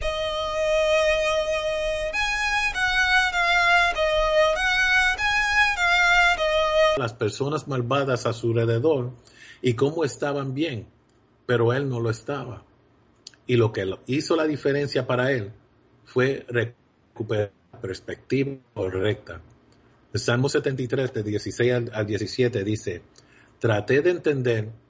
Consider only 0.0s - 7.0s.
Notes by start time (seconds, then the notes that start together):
0.01 D#5
2.12 G#5
2.74 F#5
3.32 F5
3.95 D#5
4.55 F#5
5.18 G#5
5.76 F5
6.37 D#5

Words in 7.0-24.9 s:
las personas malvadas a su alrededor y cómo estaban bien, pero él no lo estaba. Y lo que hizo la diferencia para él fue recuperar perspectiva correcta. Salmo 73, de 16 al 17 dice, traté de entender